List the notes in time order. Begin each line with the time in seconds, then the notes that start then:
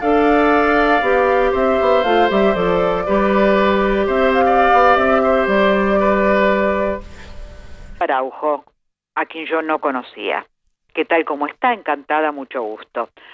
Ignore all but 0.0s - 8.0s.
0.00 D4 A4 D5 F5
1.01 B3 G4
1.51 C4 C5 E5
1.80 B3
2.03 A3 F4 F5
2.28 G3 G4 E5
2.54 F3 A4 D5
3.06 G3 G4 B4
4.06 C4 C5 E5
4.33 F5
4.45 D5
4.72 B3
4.96 C4 E5
5.23 C5
5.47 G3 D5
5.99 B4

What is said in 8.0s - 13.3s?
Araujo, a quien yo no conocía. ¿Qué tal como está? Encantada, mucho gusto.